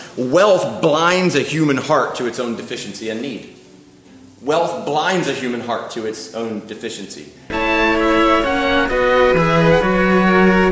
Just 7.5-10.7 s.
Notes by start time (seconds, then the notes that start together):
7.50 A3 E4 C#5 A5
7.99 E5
8.42 A#3 C#4 F#5
8.89 B3 F#4 B4 D#5
9.33 E3 G#4 E5
9.59 D#5
9.70 F#5
9.81 F#3 F#4 C#5
10.25 A#4